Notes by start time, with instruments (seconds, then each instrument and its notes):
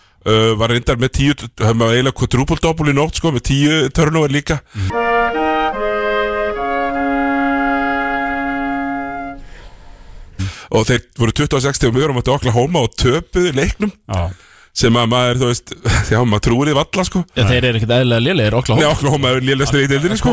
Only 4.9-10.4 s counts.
4.90 bassoon A#3, clarinet A#4, oboe D5, flute F5
5.32 bassoon D#4, oboe D#5, flute G5
5.72 bassoon G#3, clarinet G#4, oboe C5, flute D#5
6.54 bassoon C#3, oboe C#5, flute F5
6.91 clarinet C#4, oboe G#4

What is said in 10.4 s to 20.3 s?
Og þeir voru 26 og mjög um að Oklahoma Og töpuðu leiknum. Já, sem að maður, þú veist, já, maður trúir í valla, sko. já þeir eru ekkert eðlilega lélegir Oklahoma Oklahoma er lélæstur í deildinni, sko.